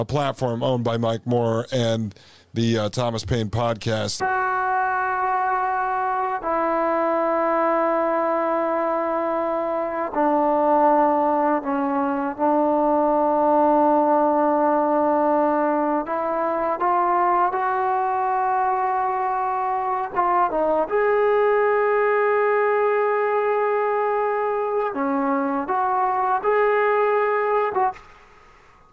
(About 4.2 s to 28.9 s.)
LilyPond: \new Staff \with { instrumentName = "trombone" } { \time 4/4 \tempo 4 = 81 fis'2. e'4~ | e'1 | d'2 cis'4 d'4~ | d'1 |
e'4 f'4 fis'2~ | fis'4. f'8 dis'8 gis'4.~ | gis'1 | cis'4 fis'4 gis'4.~ gis'16 fis'16 | }